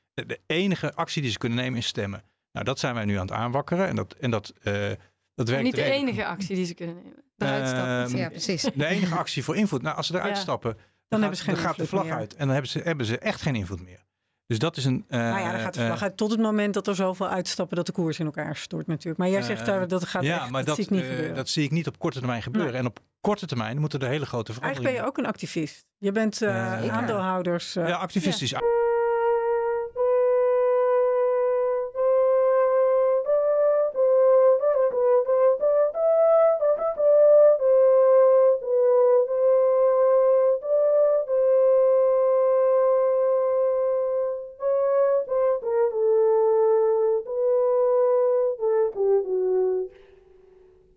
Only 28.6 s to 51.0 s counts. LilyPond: \new Staff \with { instrumentName = "horn" } { \time 4/4 \tempo 4 = 90 ais'2 b'2~ | b'4 c''2 d''4 | c''4 d''16 c''16 b'8 c''8 d''8 e''4 | d''16 e''16 d''4 c''4. b'4 |
c''2 d''4 c''4~ | c''1 | cis''4 c''8 ais'8 a'2 | b'2 a'8 g'8 fis'4 | }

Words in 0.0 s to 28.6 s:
De enige actie die ze kunnen nemen is stemmen. Nou, dat zijn wij nu aan het aanwakkeren. En dat, en dat, uh, dat werkt. Niet de enige actie die ze kunnen nemen. Eruit stappen. Uh, ja, precies. De enige actie voor invloed. Nou, als ze eruit ja. stappen dan, dan, gaat, dan gaat de vlag meer. uit. En dan hebben ze, hebben ze echt geen invloed meer. Dus dat is een. Uh, nou ja, dan gaat de vlag uh, uit tot het moment dat er zoveel uitstappen dat de koers in elkaar stort natuurlijk. Maar jij zegt daar dat gaat ja, echt, maar dat, dat, zie ik niet gebeuren. dat zie ik niet op korte termijn gebeuren. Nee. En op korte termijn moeten er hele grote veranderingen. Eigenlijk ben je ook een activist. Je bent uh, aandeelhouders. ja, activistisch ja.